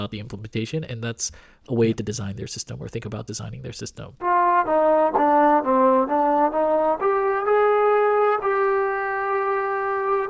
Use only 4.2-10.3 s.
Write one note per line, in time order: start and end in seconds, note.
4.20 4.65 F4
4.65 5.12 D#4
5.16 5.63 D4
5.63 6.07 C4
6.07 6.51 D4
6.51 6.98 D#4
7.00 7.45 G4
7.45 8.39 G#4
8.41 10.29 G4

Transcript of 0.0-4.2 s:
out the implementation, and that's a way to design their system or think about designing their system.